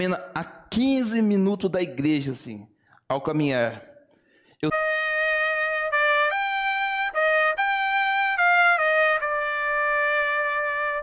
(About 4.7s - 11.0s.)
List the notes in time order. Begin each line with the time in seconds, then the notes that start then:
4.70 D#5
5.91 D5
6.30 G5
7.13 D#5
7.57 G5
8.37 F5
8.78 D#5
9.20 D5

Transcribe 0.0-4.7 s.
menos a 15 minutos da igreja, assim, ao caminhar. Eu